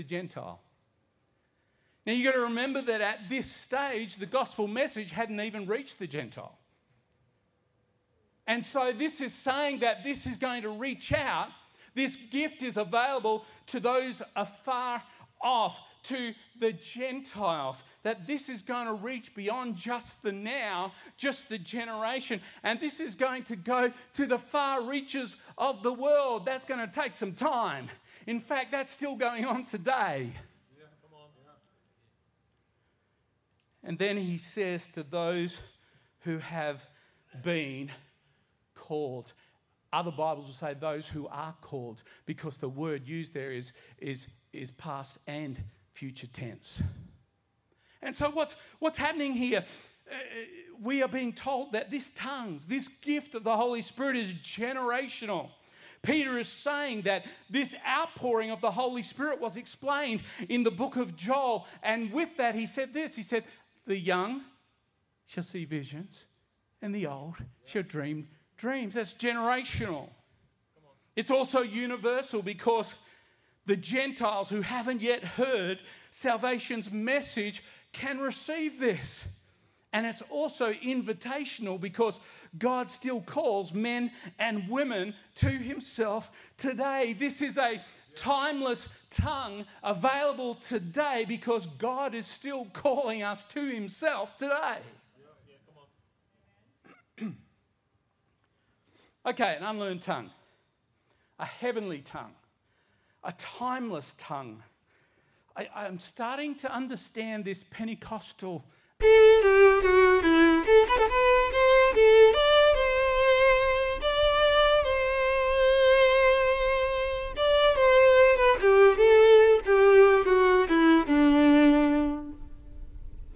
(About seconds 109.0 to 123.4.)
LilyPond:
\new Staff \with { instrumentName = "violin" } { \time 4/4 \tempo 4 = 144 a'4 g'4 fis'4 e'4 | a'8 b'16 a'16 b'4 c''4 a'4 | d''4 c''2. | d''2 c''2~ |
c''1 | d''4 c''4. b'8 g'4 | a'4. g'4. fis'4 | e'4 d'2. | }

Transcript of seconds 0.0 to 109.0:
Gentile. Now you've got to remember that at this stage, the gospel message hadn't even reached the Gentile. And so this is saying that this is going to reach out. This gift is available to those afar off to the Gentiles, that this is going to reach beyond just the now, just the generation, and this is going to go to the far reaches of the world. That's going to take some time. In fact, that's still going on today. And then he says to those who have been called. Other Bibles will say those who are called because the word used there is, is, is past and future tense. And so, what's, what's happening here? Uh, we are being told that this tongues, this gift of the Holy Spirit is generational. Peter is saying that this outpouring of the Holy Spirit was explained in the book of Joel. And with that, he said this He said, The young shall see visions, and the old shall dream dreams. That's generational. It's also universal because the Gentiles who haven't yet heard salvation's message can receive this. And it's also invitational because God still calls men and women to Himself today. This is a timeless tongue available today because God is still calling us to Himself today. okay, an unlearned tongue, a heavenly tongue a timeless tongue. I, am starting to understand this Pentecostal